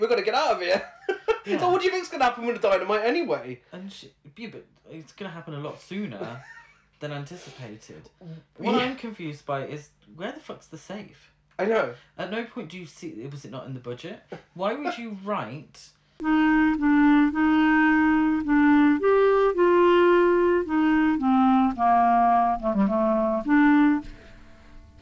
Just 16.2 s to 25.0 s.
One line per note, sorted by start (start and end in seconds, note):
16.20 16.76 D#4
16.77 17.31 D4
17.31 18.42 D#4
18.44 18.99 D4
18.99 19.54 G4
19.54 20.65 F4
20.65 21.18 D#4
21.18 21.73 C4
21.76 22.59 A#3
22.59 22.73 A3
22.73 22.87 G3
22.87 23.42 A3
23.45 24.00 D4